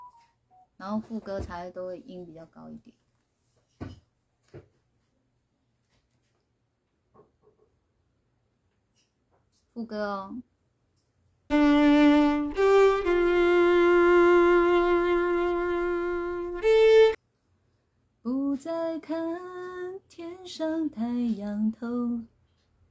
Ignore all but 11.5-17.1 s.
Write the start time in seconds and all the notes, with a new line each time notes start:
11.50 D4
12.55 G4
13.04 F4
16.61 A4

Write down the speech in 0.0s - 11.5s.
然后副歌才都会音比较高一点。副歌哦，